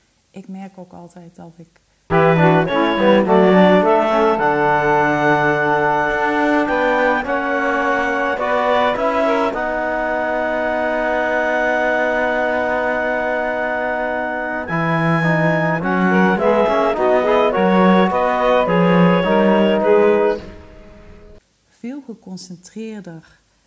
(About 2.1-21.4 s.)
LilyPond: <<
  \new Staff \with { instrumentName = "clarinet" } { \time 4/4 \tempo 4 = 105 b'4 cis''4 d''4 e''4 | fis''1 | g''4 fis''2 d''4 | e''4 fis''2.~ |
fis''1~ | fis''2 gis''2 | fis''4 e''4 dis''4 cis''4 | dis''4 cis''2 b'4 | }
  \new Staff \with { instrumentName = "saxophone" } { \time 4/4 g'8 fis'8 e'4 fis'4 a'4~ | a'1 | b'4 cis''2 b'4~ | b'8 ais'8 b'2.~ |
b'1~ | b'1~ | b'8 ais'8 gis'4 fis'8 gis'8 ais'4 | b'2 ais'4 gis'4 | }
  \new Staff \with { instrumentName = "trombone" } { \time 4/4 e'8 d'8 cis'8 b8 a8 d'4 cis'8 | d'1~ | d'4 cis'2 fis'4 | e'4 dis'2.~ |
dis'1~ | dis'2 e'4 dis'4 | cis'4 b8 cis'8 dis'8 e'8 fis'4~ | fis'4 gis'4 dis'2 | }
  \new Staff \with { instrumentName = "cello" } { \time 4/4 e4 a8 g8 fis4 a4 | d2. d'4 | b4 ais2 b4 | cis'4 b2.~ |
b1~ | b2 e2 | fis4 gis8 ais8 b4 fis4 | b4 f4 g4 gis4 | }
>>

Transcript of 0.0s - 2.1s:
Ik merk ook altijd dat ik